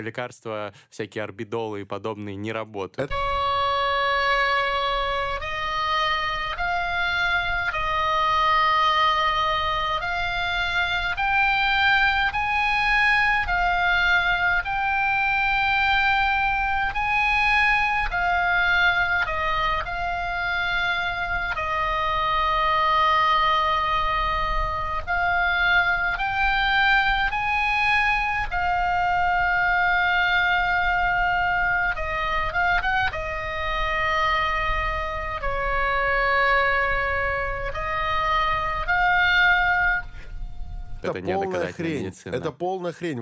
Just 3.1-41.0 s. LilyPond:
\new Staff \with { instrumentName = "oboe" } { \time 4/4 \tempo 4 = 52 cis''2 dis''4 f''4 | dis''2 f''4 g''4 | gis''4 f''4 g''2 | gis''4 f''4 dis''8 f''4. |
dis''2. f''4 | g''4 gis''4 f''2~ | f''4 dis''8 f''16 fis''16 dis''2 | cis''2 dis''4 f''4 | }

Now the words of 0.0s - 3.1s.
лекарства, всякие орбидолы и подобные, не работают.